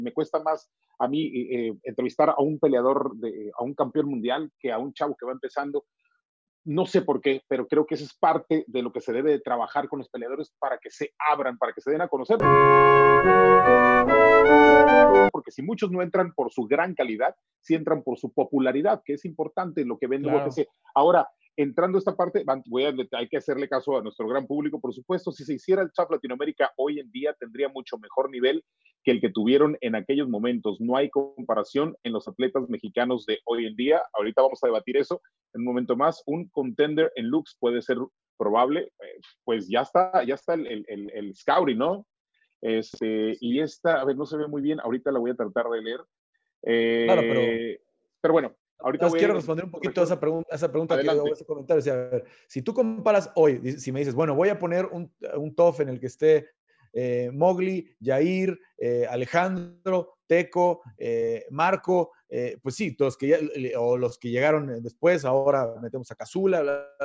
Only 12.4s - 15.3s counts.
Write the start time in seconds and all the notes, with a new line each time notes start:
12.40 C#3 F4 G#4 C#5
13.23 F#3 F#4 A#4
13.63 B3 B4 D5
14.06 C#4 E4 A4 E5
14.44 D4 F#5
14.68 C#4
14.86 B3 D5 G5
15.08 G3 B4 F#5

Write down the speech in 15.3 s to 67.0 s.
porque si muchos no entran por su gran calidad, si entran por su popularidad, que es importante lo que vende claro. Ahora, entrando a esta parte, voy a, hay que hacerle caso a nuestro gran público, por supuesto, si se hiciera el Chap Latinoamérica hoy en día tendría mucho mejor nivel que el que tuvieron en aquellos momentos. No hay comparación en los atletas mexicanos de hoy en día. Ahorita vamos a debatir eso en un momento más. Un contender en looks puede ser probable, eh, pues ya está, ya está el, el, el, ¿no? Este, y esta, a ver, no se ve muy bien, ahorita la voy a tratar de leer. Eh, claro, pero, pero bueno, ahorita voy quiero responder un poquito a esa pregunta, a esa pregunta que ese comentario. a ver, si tú comparas hoy, si me dices, bueno, voy a poner un, un TOF en el que esté eh, Mowgli, Jair, eh, Alejandro, Teco, eh, Marco, eh, pues sí, todos que ya, o los que llegaron después, ahora metemos a Cazula,